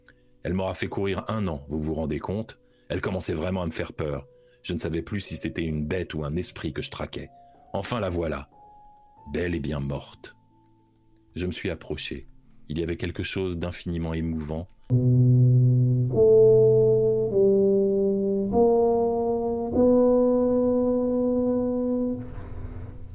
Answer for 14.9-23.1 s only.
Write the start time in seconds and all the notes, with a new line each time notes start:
14.90 B2
16.14 A3
17.31 G3
18.52 A#3
19.75 B3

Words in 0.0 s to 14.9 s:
Elle m'aura fait courir un an, vous vous rendez compte? Elle commençait vraiment à me faire peur. Je ne savais plus si c'était une bête ou un esprit que je traquais. Enfin la voilà. Belle et bien morte. Je me suis approché. Il y avait quelque chose d'infiniment émouvant